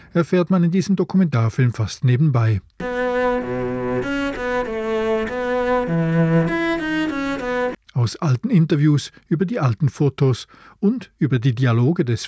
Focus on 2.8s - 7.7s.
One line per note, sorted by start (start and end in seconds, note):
2.80 3.42 B3
3.42 4.02 B2
4.02 4.33 C#4
4.36 4.66 B3
4.66 5.27 A3
5.28 5.87 B3
5.87 6.48 E3
6.48 6.79 E4
6.79 7.09 D#4
7.09 7.39 C#4
7.39 7.70 B3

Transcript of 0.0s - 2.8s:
erfährt man in diesem Dokumentarfilm fast nebenbei.